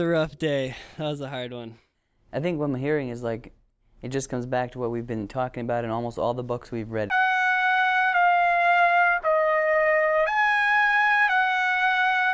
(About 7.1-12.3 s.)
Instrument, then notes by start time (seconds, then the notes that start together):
trumpet
7.10 F#5
8.13 F5
9.23 D#5
10.26 G#5
11.29 F#5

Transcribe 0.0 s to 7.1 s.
a rough day. That was a hard one. I think what I'm hearing is like, it just comes back to what we've been talking about in almost all the books we've read.